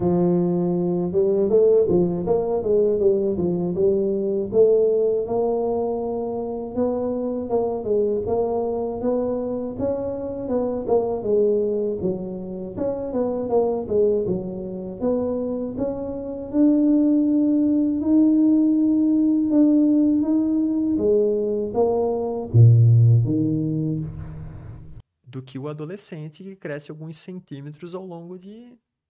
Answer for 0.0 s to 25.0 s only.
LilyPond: \new Staff \with { instrumentName = "tuba" } { \time 4/4 \tempo 4 = 80 f4. g8 a8 f8 ais8 gis8 | g8 f8 g4 a4 ais4~ | ais4 b4 ais8 gis8 ais4 | b4 cis'4 b8 ais8 gis4 |
fis4 cis'8 b8 ais8 gis8 fis4 | b4 cis'4 d'2 | dis'2 d'4 dis'4 | gis4 ais4 ais,4 dis4 | }